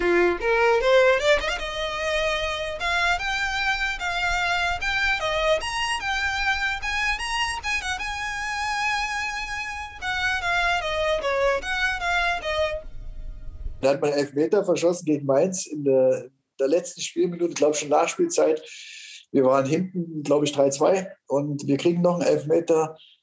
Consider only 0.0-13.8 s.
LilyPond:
\new Staff \with { instrumentName = "violin" } { \time 4/4 \tempo 4 = 150 f'4 ais'4 c''4 d''8 dis''16 f''16 | dis''2. f''4 | g''2 f''2 | g''4 dis''4 ais''4 g''4~ |
g''4 gis''4 ais''4 gis''8 fis''8 | gis''1~ | gis''4 fis''4 f''4 dis''4 | cis''4 fis''4 f''4 dis''4 | }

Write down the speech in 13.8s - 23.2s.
Da hat man elf Meter verschossen gegen Mainz in der, der letzten Spielminute, glaube schon Nachspielzeit. Wir waren hinten, glaube ich, 3-2 und wir kriegen noch einen Elfmeter.